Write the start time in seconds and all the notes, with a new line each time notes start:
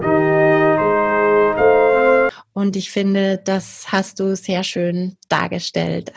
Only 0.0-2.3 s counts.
0.00 D#3 D#4 G4 D#5
0.77 G#3 G#4 C5
1.56 A3 C5 F5
1.93 C4